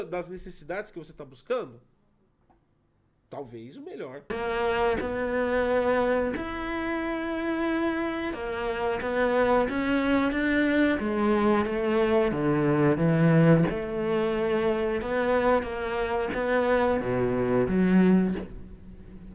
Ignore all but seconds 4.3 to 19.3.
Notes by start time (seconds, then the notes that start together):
4.30 A#3
5.00 B3
6.35 E4
8.33 A#3
9.01 B3
9.69 C#4
10.32 D4
10.99 G#3
11.65 A3
12.32 D3
12.97 E3
13.69 A3
15.01 B3
15.62 A#3
16.34 B3
17.00 B2
17.68 F#3